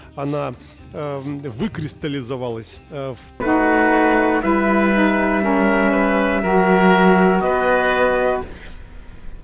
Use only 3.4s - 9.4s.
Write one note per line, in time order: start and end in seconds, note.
3.40 4.41 A3
3.40 4.42 D#4
3.40 4.42 F#4
3.40 4.40 B4
4.42 6.42 G3
4.42 4.92 E4
4.42 5.42 B4
4.42 7.40 E5
4.93 5.42 D#4
5.42 6.42 C#4
5.42 5.91 A#4
5.91 6.41 B4
6.42 7.41 F#3
6.42 8.44 F#4
6.42 7.42 A#4
7.40 8.41 B3
7.40 8.43 B4
7.40 8.40 D#5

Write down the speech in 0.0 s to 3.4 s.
она э, выкристаллизовалась э, в